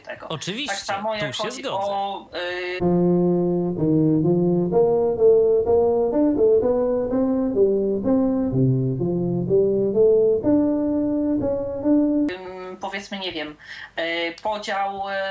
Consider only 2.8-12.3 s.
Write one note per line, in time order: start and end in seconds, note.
2.80 3.75 F3
3.77 4.23 D#3
4.23 4.70 F3
4.72 5.17 A#3
5.17 5.64 A3
5.65 6.11 A#3
6.11 6.35 D4
6.36 6.60 A3
6.61 7.09 B3
7.09 7.54 C4
7.54 8.02 G3
8.04 8.51 C4
8.52 8.99 C3
8.99 9.46 F3
9.48 9.93 G3
9.93 10.41 A3
10.43 11.38 D4
11.40 11.82 C#4
11.82 12.29 D4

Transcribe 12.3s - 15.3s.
powiedzmy, nie wiem, podział,